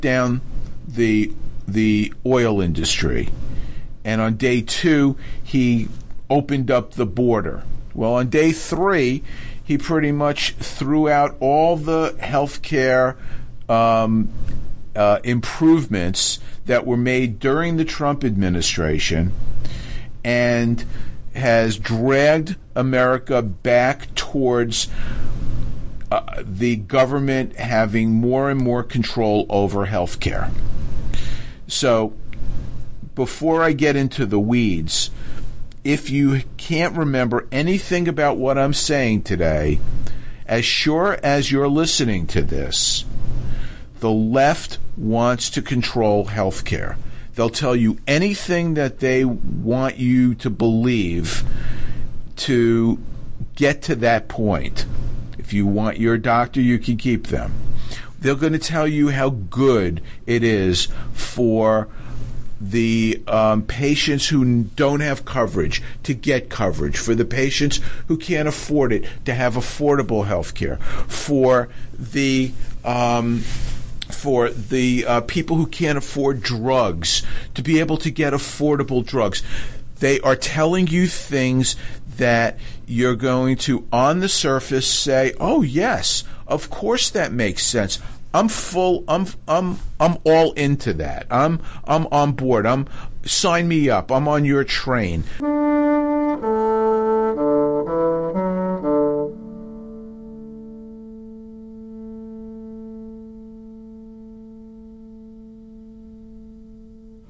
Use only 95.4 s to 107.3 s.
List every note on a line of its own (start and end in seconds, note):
95.40 96.37 D4
96.41 97.34 A3
97.34 97.82 D3
97.85 98.33 E3
98.33 98.80 F#3
98.80 99.26 D3
99.26 107.25 A3